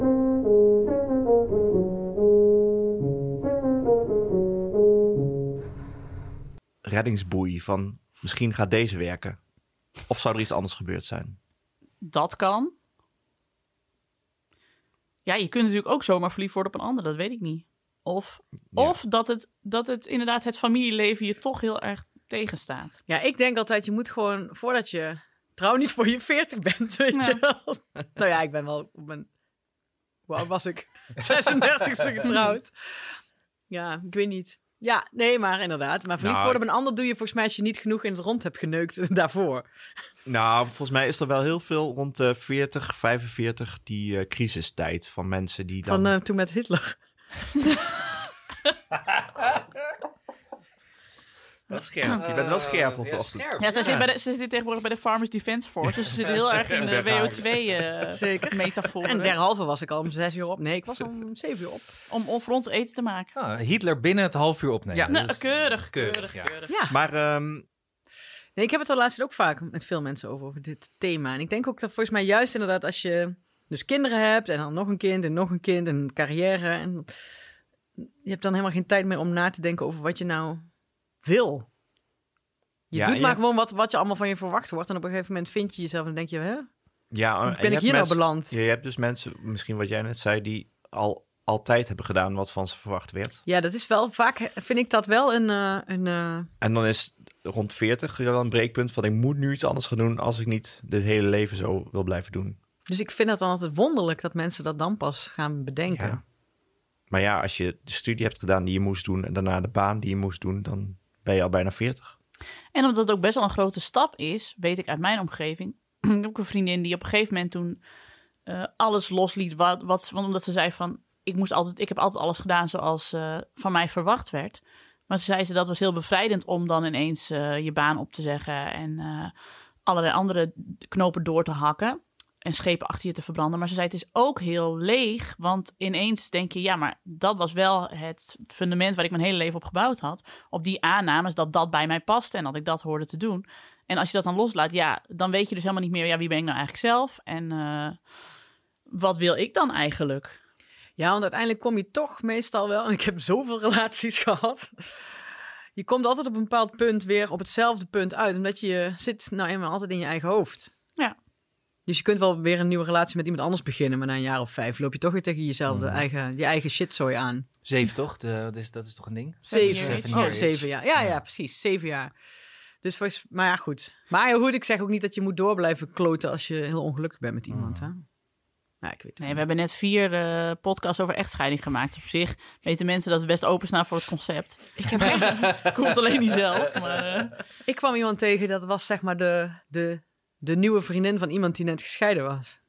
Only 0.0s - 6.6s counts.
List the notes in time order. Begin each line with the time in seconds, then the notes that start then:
0.00 C4
0.43 G#3
0.87 C#4
1.08 C4
1.25 A#3
1.50 G#3
1.73 F#3
2.15 G#3
3.00 C#3
3.43 C#4
3.62 C4
3.85 A#3
4.08 G#3
4.30 F#3
4.72 G#3
5.15 C#3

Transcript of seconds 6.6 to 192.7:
reddingsboei van, misschien gaat deze werken. Of zou er iets anders gebeurd zijn? Dat kan. Ja, je kunt natuurlijk ook zomaar verliefd worden op een ander, dat weet ik niet. Of, Ja. of dat, het, dat het inderdaad het familieleven je toch heel erg tegenstaat. Ja, ik denk altijd, je moet gewoon, voordat je trouw niet voor je 40 bent, weet Ja. je wel. Nou ja, ik ben wel op mijn, hoe oud was ik? 36e getrouwd. Ja, ik weet niet. Ja, nee, maar inderdaad. Maar verliefd Nou, worden op een ander doe je volgens mij als je niet genoeg in het rond hebt geneukt daarvoor. Nou, volgens mij is er wel heel veel rond de 40, 45 die eh, crisistijd van mensen die dan... Van eh, toen met Hitler. wel scherp. Je bent wel scherp op de Ja, ochtend. scherp. Ja, ze, Zit bij de, ze zit tegenwoordig bij de Farmers Defence Force. Dus ze zit heel erg in de Zeker. WO2-metafoor. En derhalve was ik al om zes uur op. Nee, ik was al om zeven uur op. om, om voor ons eten te maken. Ah, Hitler binnen het half uur opnemen. Ja. Nou, Dus- keurig, keurig, keurig, ja. keurig. Ja. Maar ehm, Nee, ik heb het er laatst ook vaak met veel mensen over, over dit thema. En ik denk ook dat volgens mij juist inderdaad als je dus kinderen hebt en dan nog een kind en nog een kind en een carrière. En je hebt dan helemaal geen tijd meer om na te denken over wat je nou wil. Je Ja, doet maar gewoon wat, wat je allemaal van je verwacht wordt. En op een gegeven moment vind je jezelf en denk je, hè? ja, ben ik hier nou mensen- beland? Je, je hebt dus mensen, misschien wat jij net zei, die al altijd hebben gedaan wat van ze verwacht werd. Ja, dat is wel vaak, vind ik dat wel een... eh, een eh, En dan is rond 40 wel een breekpunt van ik moet nu iets anders gaan doen als ik niet dit hele leven zo wil blijven doen. Dus ik vind het dan altijd wonderlijk dat mensen dat dan pas gaan bedenken. Ja. Maar ja, als je de studie hebt gedaan die je moest doen en daarna de baan die je moest doen, dan ben je al bijna 40. En omdat het ook best wel een grote stap is, weet ik uit mijn omgeving. ik heb ook een vriendin die op een gegeven moment toen eh, alles losliet. Wat, wat, want omdat ze zei van, ik, moest altijd, ik heb altijd alles gedaan zoals eh, van mij verwacht werd. Maar ze zei ze dat was heel bevrijdend om dan ineens eh, je baan op te zeggen en allerlei andere knopen door te hakken en schepen achter je te verbranden. Maar ze zei het is ook heel leeg, want ineens denk je, ja, maar dat was wel het fundament waar ik mijn hele leven op gebouwd had. Op die aannames dat dat bij mij paste en dat ik dat hoorde te doen. En als je dat dan loslaat, ja, dan weet je dus helemaal niet meer, ja, wie ben ik nou eigenlijk zelf en eh, wat wil ik dan eigenlijk? Ja, want uiteindelijk kom je toch meestal wel, en ik heb zoveel relaties gehad. Je komt altijd op een bepaald punt weer op hetzelfde punt uit, omdat je zit nou eenmaal altijd in je eigen hoofd. Ja. Dus je kunt wel weer een nieuwe relatie met iemand anders beginnen, maar na een jaar of vijf loop je toch weer tegen jezelf de eigen, je eigen shitzooi aan. Zeven toch? De, dat, is, dat is toch een ding? Zeven. Seven oh, zeven jaar. Ja, ja, precies. Zeven jaar. Dus volgens, maar ja, goed. Maar goed, ik zeg ook niet dat je moet door blijven kloten als je heel ongelukkig bent met iemand. Hè? Ja, ik weet het Nee, we hebben net vier eh, podcasts over echtscheiding gemaakt. Op zich weten mensen dat we best openstaan voor het concept. Ik, heb ik hoef het alleen niet zelf, maar... eh, Ik kwam iemand tegen, dat was zeg maar de, de, de nieuwe vriendin van iemand die net gescheiden was.